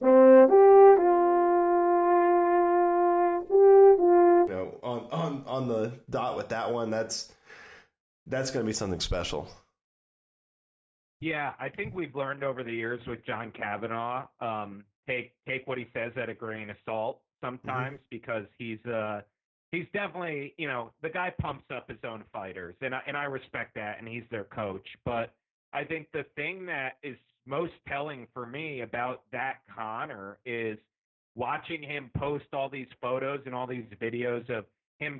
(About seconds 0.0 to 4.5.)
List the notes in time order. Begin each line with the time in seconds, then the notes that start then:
0.01 C4
0.48 G4
0.97 F4
3.49 G4
3.98 F4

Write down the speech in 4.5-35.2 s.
know on on on the dot with that one, that's that's going to be something special. Yeah, I think we've learned over the years with John Kavanagh, Um, take take what he says at a grain of salt sometimes mm-hmm. because he's uh he's definitely you know the guy pumps up his own fighters and I, and I respect that and he's their coach but I think the thing that is most telling for me about that Conor is watching him post all these photos and all these videos of him